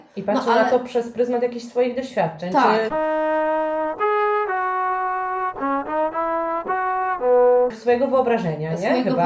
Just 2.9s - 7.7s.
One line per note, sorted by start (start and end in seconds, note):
2.90 3.97 D#4
3.99 4.47 G#4
4.47 5.54 F#4
5.58 5.85 C#4
5.86 6.11 D#4
6.11 6.65 E4
6.67 7.19 F#4
7.19 7.70 B3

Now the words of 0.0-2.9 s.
I patrzę No, ale- na to przez pryzmat jakichś swoich doświadczeń, Tak.